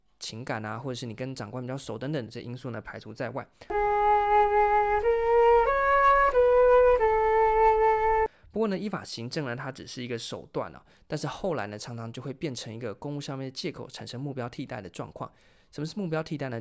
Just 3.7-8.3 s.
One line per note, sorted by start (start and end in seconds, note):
3.70 5.00 G#4
5.03 5.66 A#4
5.66 6.31 C#5
6.33 6.98 B4
6.98 8.26 A4